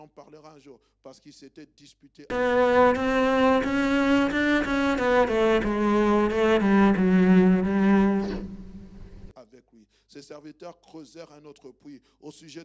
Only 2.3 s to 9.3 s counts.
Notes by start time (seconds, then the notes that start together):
2.30 B3
2.95 C4
3.64 C#4
4.31 D4
4.65 C#4
4.98 B3
5.28 A3
5.64 G#3
6.30 A3
6.60 G3
6.96 F#3
7.63 G3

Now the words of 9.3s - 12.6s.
avec lui. Ses serviteurs creusèrent un autre puits au sujet